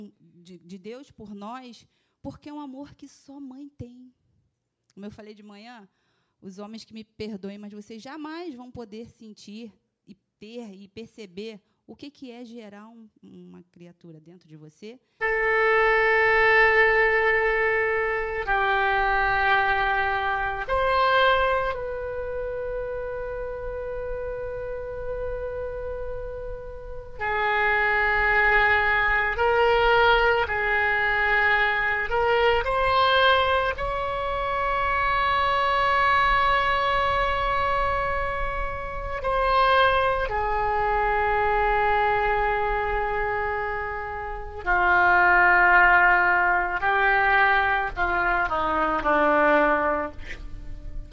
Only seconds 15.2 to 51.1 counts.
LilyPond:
\new Staff \with { instrumentName = "oboe" } { \time 4/4 \tempo 4 = 55 a'2. g'4~ | g'4 c''4 b'2~ | b'2. gis'4~ | gis'4 ais'4 gis'4. ais'8 |
c''4 cis''2.~ | cis''2 c''4 gis'4~ | gis'2. f'4~ | f'4 g'4 f'8 dis'8 d'4 | }